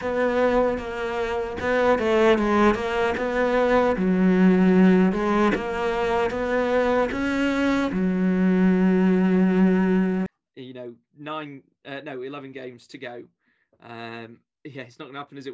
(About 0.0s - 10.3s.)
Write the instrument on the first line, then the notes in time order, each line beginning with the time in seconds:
cello
0.01 B3
0.78 A#3
1.60 B3
1.98 A3
2.38 G#3
2.74 A#3
3.17 B3
3.96 F#3
5.12 G#3
5.54 A#3
6.30 B3
7.11 C#4
7.92 F#3